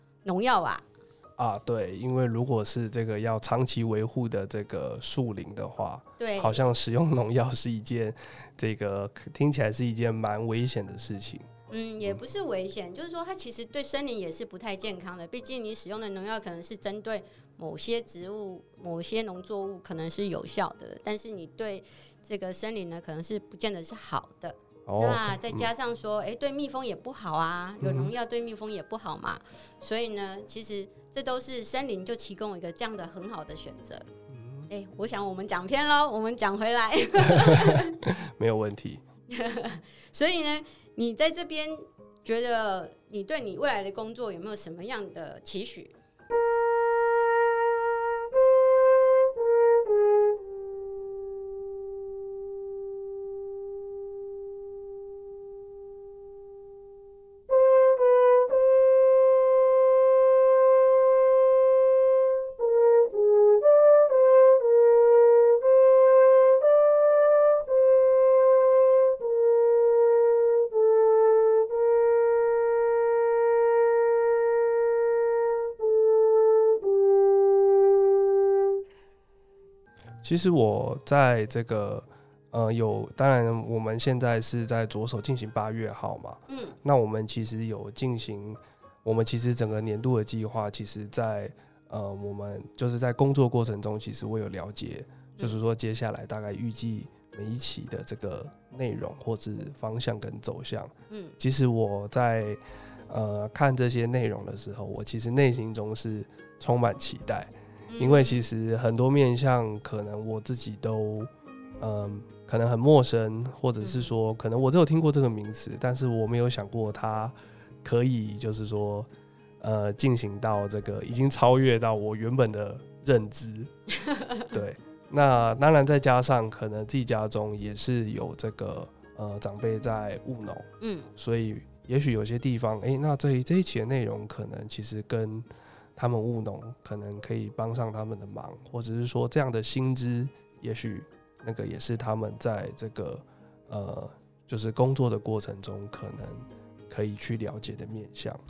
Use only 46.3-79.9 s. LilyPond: \new Staff \with { instrumentName = "horn" } { \time 4/4 \tempo 4 = 59 ais'2 c''4 ais'8 gis'8 | g'1~ | g'2. c''8 b'8 | c''1 |
ais'8 gis'8 d''8 c''8 ais'4 c''4 | d''4 c''4. ais'4. | a'4 ais'2.~ | ais'4 a'4 g'2 | }